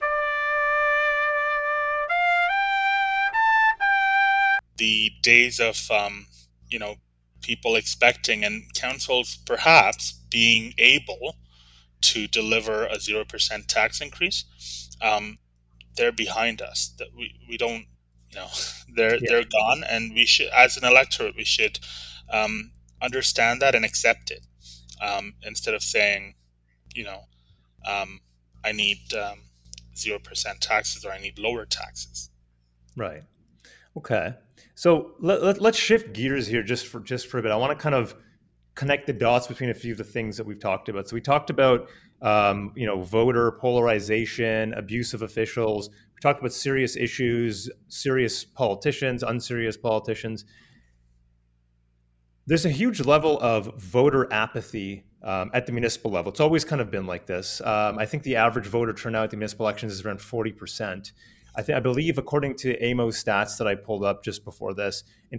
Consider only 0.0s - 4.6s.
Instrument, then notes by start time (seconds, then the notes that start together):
trumpet
0.01 D5
2.09 F5
2.48 G5
3.33 A5
3.79 G5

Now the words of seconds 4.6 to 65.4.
the days of, um, you know, people expecting and councils perhaps being able to deliver a 0% tax increase, um, they're behind us. That we, we don't, you know, they're yeah. they're gone, and we should, as an electorate, we should um, understand that and accept it um, instead of saying, you know, um, I need um, zero percent taxes or I need lower taxes. Right. Okay. So let, let, let's shift gears here just for just for a bit. I want to kind of connect the dots between a few of the things that we've talked about. So we talked about um, you know voter polarization, abuse of officials. We talked about serious issues, serious politicians, unserious politicians. There's a huge level of voter apathy um, at the municipal level. It's always kind of been like this. Um, I think the average voter turnout at the municipal elections is around 40 percent. I, I believe, according to AMO stats that I pulled up just before this, in